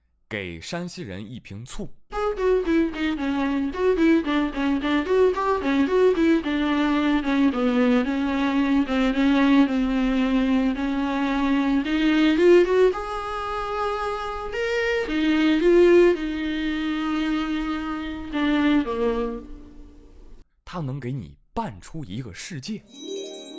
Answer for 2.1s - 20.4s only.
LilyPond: \new Staff \with { instrumentName = "viola" } { \time 4/4 \tempo 4 = 111 gis'8 fis'8 e'8 dis'8 cis'4 fis'8 e'8 | d'8 cis'8 d'8 fis'8 g'8 cis'8 fis'8 e'8 | d'4. cis'8 b4 cis'4~ | cis'8 c'8 cis'4 c'2 |
cis'2 dis'4 f'8 fis'8 | gis'2. ais'4 | dis'4 f'4 dis'2~ | dis'2 d'4 ais4 | }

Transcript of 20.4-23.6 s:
他能给你拌出一个世界。